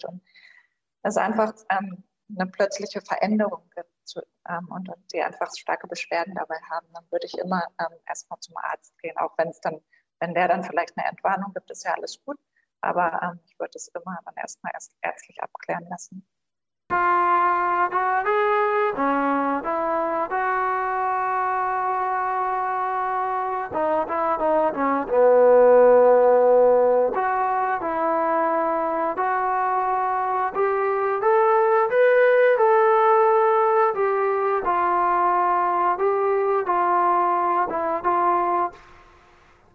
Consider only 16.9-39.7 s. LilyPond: \new Staff \with { instrumentName = "trombone" } { \time 4/4 \tempo 4 = 88 f'4. fis'8 gis'4 cis'4 | e'4 fis'2.~ | fis'2 dis'8 e'8 dis'8 cis'8 | b2. fis'4 |
e'2 fis'2 | g'4 a'4 b'4 a'4~ | a'4 g'4 f'2 | g'4 f'4. e'8 f'4 | }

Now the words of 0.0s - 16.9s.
und es einfach ähm, eine plötzliche Veränderung gibt zu, ähm, und, und, die einfach starke Beschwerden dabei haben, dann würde ich immer ähm, erstmal zum Arzt gehen, auch wenn es dann, wenn der dann vielleicht eine Entwarnung gibt, ist ja alles gut. Aber ähm, ich würde es immer dann erstmal erst ärztlich abklären lassen.